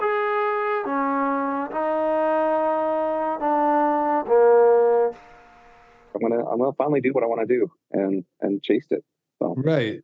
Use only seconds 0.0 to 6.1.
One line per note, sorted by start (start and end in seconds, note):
0.00 0.85 G#4
0.85 1.70 C#4
1.71 3.39 D#4
3.39 4.25 D4
4.27 5.12 A#3